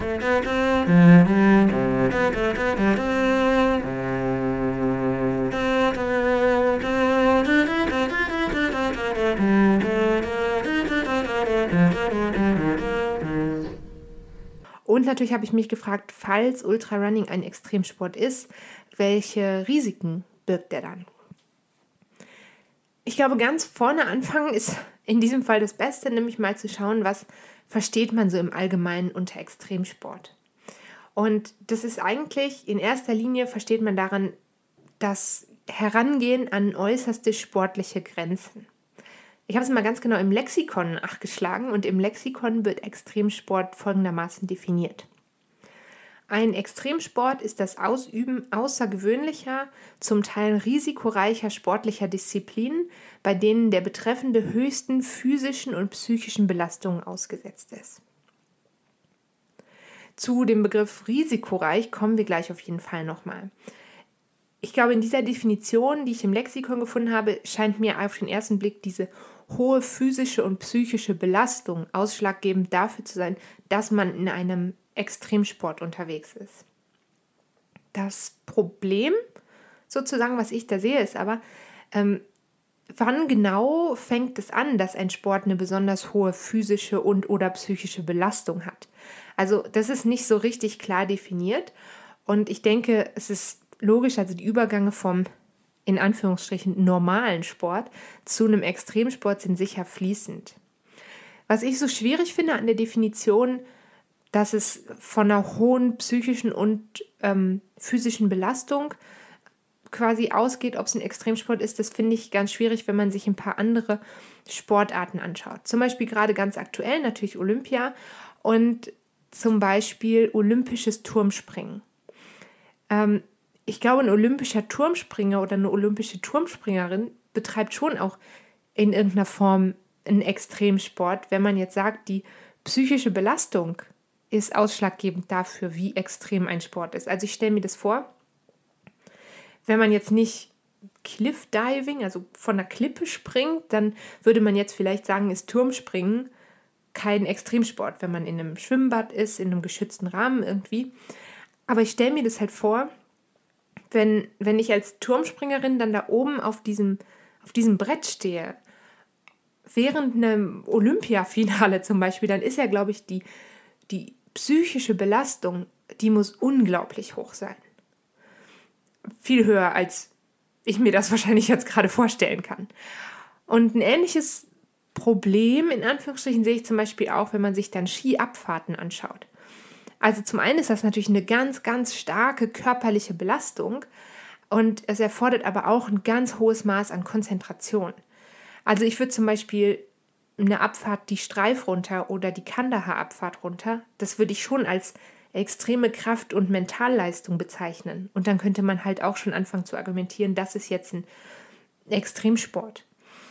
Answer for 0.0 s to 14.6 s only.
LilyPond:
\new Staff \with { instrumentName = "cello" } { \time 4/4 \tempo 4 = 141 a8 b8 c'4 f4 g4 | c4 b8 a8 b8 g8 c'4~ | c'4 c2.~ | c4 c'4 b2 |
c'4. d'8 e'8 c'8 f'8 e'8 | d'8 c'8 ais8 a8 g4 a4 | ais4 dis'8 d'8 c'8 ais8 a8 f8 | ais8 gis8 g8 dis8 ais4 dis4 | }